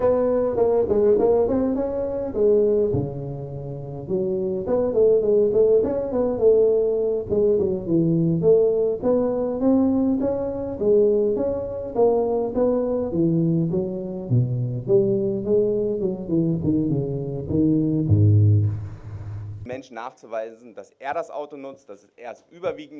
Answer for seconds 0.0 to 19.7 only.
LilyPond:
\new Staff \with { instrumentName = "tuba" } { \time 4/4 \tempo 4 = 103 b4 ais8 gis8 ais8 c'8 cis'4 | gis4 cis2 fis4 | b8 a8 gis8 a8 cis'8 b8 a4~ | a8 gis8 fis8 e4 a4 b8~ |
b8 c'4 cis'4 gis4 cis'8~ | cis'8 ais4 b4 e4 fis8~ | fis8 b,4 g4 gis4 fis8 | e8 dis8 cis4 dis4 gis,4 | }